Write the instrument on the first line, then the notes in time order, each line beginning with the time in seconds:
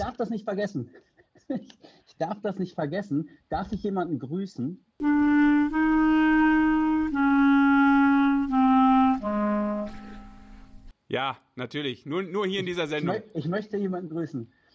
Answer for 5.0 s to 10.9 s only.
clarinet
5.00 D4
5.70 D#4
7.11 C#4
8.48 C4
9.18 G#3